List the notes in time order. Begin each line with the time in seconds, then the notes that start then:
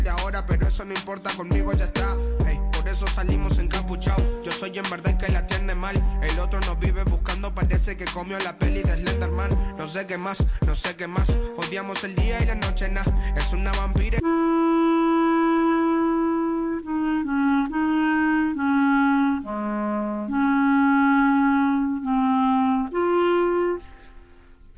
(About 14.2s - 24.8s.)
14.20 E4
16.82 D#4
17.24 C#4
17.69 D#4
18.54 C#4
19.42 G#3
20.28 C#4
22.01 C4
22.91 F4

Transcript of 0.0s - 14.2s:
el de ahora, pero eso no importa, conmigo ya está. Ey, por eso salimos encapuchados. Yo soy en verdad el que la tiene mal. El otro nos vive buscando, parece que comió la peli de Slenderman. No sé qué más, no sé qué más. Odiamos el día y la noche, nah. Es una vampira